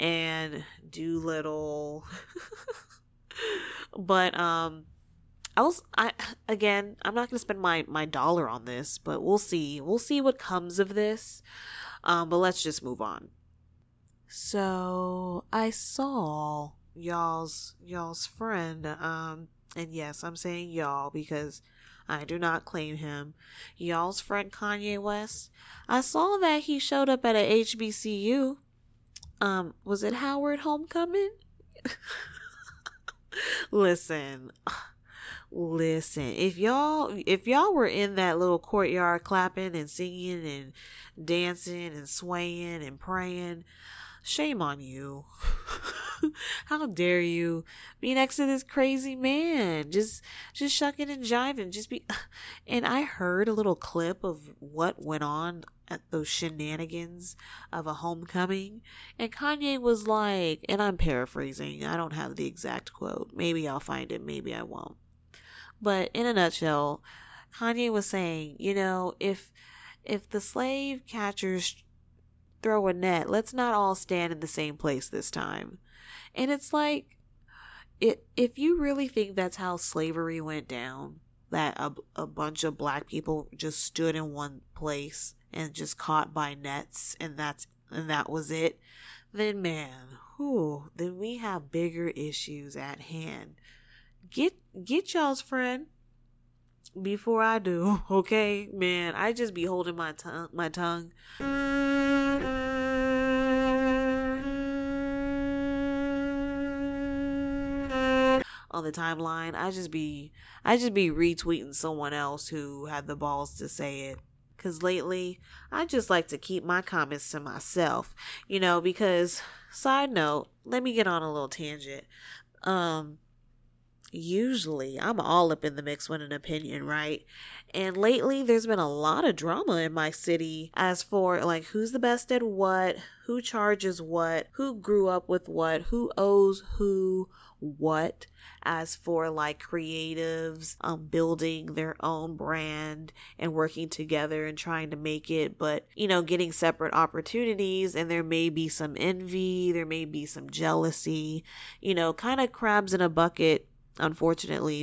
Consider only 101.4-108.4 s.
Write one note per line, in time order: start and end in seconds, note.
101.40 102.40 C#4
102.41 104.41 C4
104.41 107.90 C#4
107.90 108.40 C4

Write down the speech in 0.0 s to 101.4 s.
and Dolittle. but um, Was I again. I'm not going to spend my my dollar on this, but we'll see. We'll see what comes of this. Um, but let's just move on. So I saw y'all's y'all's friend. Um, and yes, I'm saying y'all because I do not claim him. Y'all's friend Kanye West. I saw that he showed up at a HBCU um, was it Howard Homecoming? listen, listen. If y'all, if y'all were in that little courtyard clapping and singing and dancing and swaying and praying, shame on you. How dare you be next to this crazy man? Just, just shucking and jiving. Just be, and I heard a little clip of what went on at those shenanigans of a homecoming. And Kanye was like, and I'm paraphrasing. I don't have the exact quote. Maybe I'll find it. Maybe I won't. But in a nutshell, Kanye was saying, you know, if, if the slave catchers throw a net, let's not all stand in the same place this time. And it's like, it, if you really think that's how slavery went down, that a, a bunch of black people just stood in one place and just caught by nets and that's, and that was it, then man, whew, then we have bigger issues at hand. Get, get y'all's friend before I do, okay? Man, I just be holding my tongue, my tongue